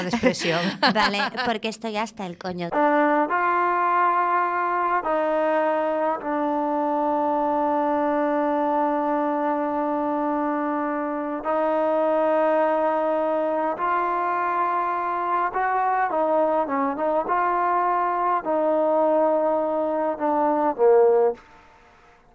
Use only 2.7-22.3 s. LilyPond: \new Staff \with { instrumentName = "trombone" } { \time 4/4 \tempo 4 = 103 d'4 f'2. | dis'2 d'2~ | d'1~ | d'2. dis'4~ |
dis'2. f'4~ | f'2 fis'4 dis'4 | cis'8 dis'8 f'2 dis'4~ | dis'2 d'4 ais4 | }